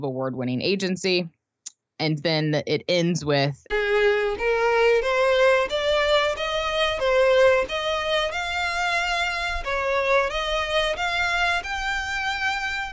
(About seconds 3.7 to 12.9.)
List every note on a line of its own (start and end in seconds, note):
3.70 4.36 G#4
4.38 5.02 A#4
5.02 5.68 C5
5.69 6.35 D5
6.36 6.99 D#5
6.99 7.65 C5
7.68 8.31 D#5
8.31 9.63 F5
9.64 10.29 C#5
10.29 10.95 D#5
10.96 11.62 F5
11.63 12.92 G5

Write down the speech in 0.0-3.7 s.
award winning agency. And then it ends with